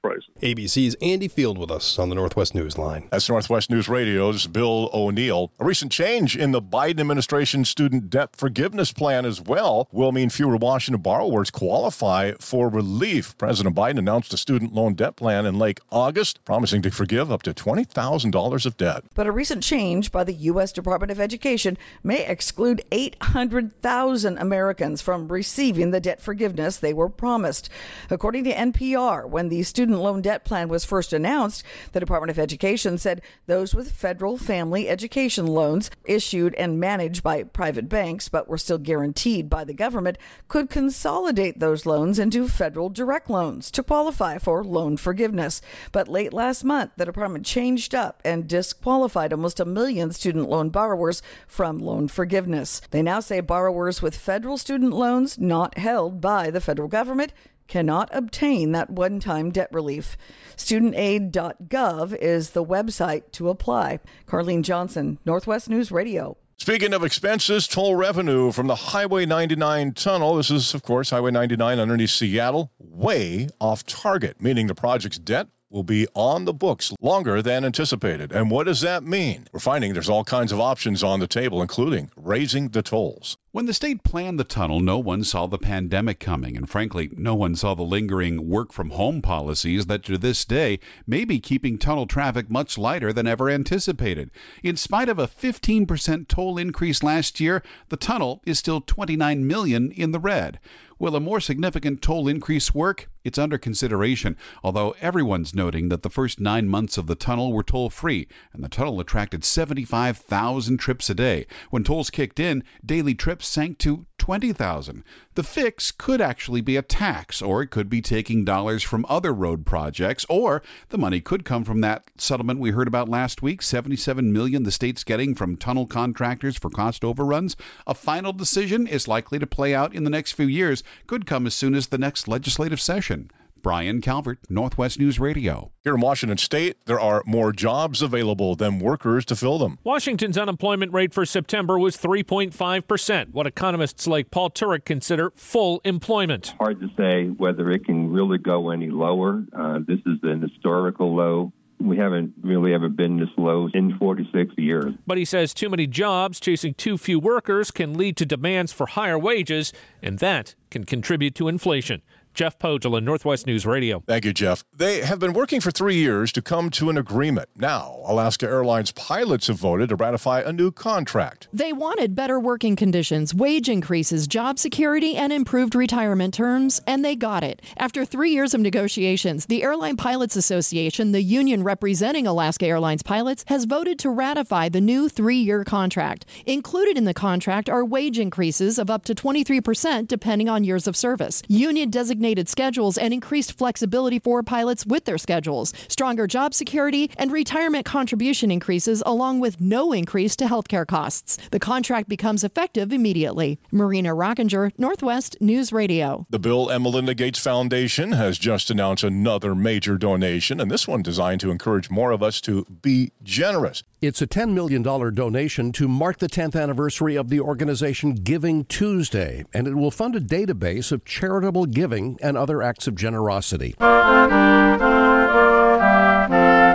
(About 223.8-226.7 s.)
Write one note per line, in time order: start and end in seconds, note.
223.80 224.02 A#3
223.80 224.05 A#3
223.80 224.28 F4
223.80 224.04 D5
224.02 224.27 A3
224.02 224.28 C4
224.02 224.29 C5
224.28 224.78 G3
224.28 224.77 D4
224.28 224.77 G4
224.28 224.79 A#4
224.78 225.28 A3
224.78 225.29 C4
224.78 225.78 F4
224.78 225.27 C5
225.27 226.26 A#3
225.27 225.80 A#3
225.27 225.77 D5
225.78 226.28 G3
225.78 226.27 G4
225.78 226.28 E5
226.26 226.75 F3
226.26 226.75 C4
226.26 226.75 A4
226.26 226.75 F5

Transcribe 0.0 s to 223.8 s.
prices. ABC's Andy Field with us on the Northwest Newsline. That's Northwest News Radio's Bill O'Neill. A recent change in the Biden administration student debt forgiveness plan as well will mean fewer Washington borrowers qualify for relief. President Biden announced a student loan debt plan in late August, promising to forgive up to $20,000 of debt. But a recent change by the U.S. Department of Education may exclude 800,000 Americans from receiving the debt forgiveness they were promised. According to NPR, when the student loan debt plan was first announced, the Department of Education said those with federal family education loans issued and managed by private banks but were still guaranteed by the government could consolidate those loans into federal direct loans to qualify for loan forgiveness. But late last month, the department changed up and disqualified almost a million student loan borrowers from loan forgiveness. They now say borrowers with federal student loans not held by the federal government cannot obtain that one time debt relief. Studentaid.gov is the website to apply. Carlene Johnson, Northwest News Radio. Speaking of expenses, toll revenue from the Highway 99 tunnel, this is, of course, Highway 99 underneath Seattle, way off target, meaning the project's debt will be on the books longer than anticipated. And what does that mean? We're finding there's all kinds of options on the table, including raising the tolls. When the state planned the tunnel, no one saw the pandemic coming, and frankly, no one saw the lingering work from home policies that to this day may be keeping tunnel traffic much lighter than ever anticipated. In spite of a 15% toll increase last year, the tunnel is still 29 million in the red. Will a more significant toll increase work? It's under consideration, although everyone's noting that the first nine months of the tunnel were toll free, and the tunnel attracted 75,000 trips a day. When tolls kicked in, daily trips sank to 20,000. The fix could actually be a tax, or it could be taking dollars from other road projects, or the money could come from that settlement we heard about last week, 77 million the state's getting from tunnel contractors for cost overruns. A final decision is likely to play out in the next few years, could come as soon as the next legislative session. Brian Calvert, Northwest News Radio. Here in Washington state, there are more jobs available than workers to fill them. Washington's unemployment rate for September was 3.5%, what economists like Paul Turek consider full employment. Hard to say whether it can really go any lower. Uh, this is an historical low we haven't really ever been this low in 46 years. But he says too many jobs chasing too few workers can lead to demands for higher wages, and that can contribute to inflation. Jeff Pohjola Northwest News Radio. Thank you, Jeff. They have been working for three years to come to an agreement. Now, Alaska Airlines pilots have voted to ratify a new contract. They wanted better working conditions, wage increases, job security, and improved retirement terms, and they got it. After three years of negotiations, the Airline Pilots Association, the union representing Alaska Airlines pilots, has voted to ratify the new three year contract. Included in the contract are wage increases of up to 23% depending on years of service. Union designated designated schedules and increased flexibility for pilots with their schedules, stronger job security, and retirement contribution increases, along with no increase to healthcare costs. The contract becomes effective immediately. Marina Rockinger, Northwest News Radio. The Bill and Melinda Gates Foundation has just announced another major donation, and this one designed to encourage more of us to be generous. It's a $10 million donation to mark the 10th anniversary of the organization Giving Tuesday, and it will fund a database of charitable giving and other acts of generosity.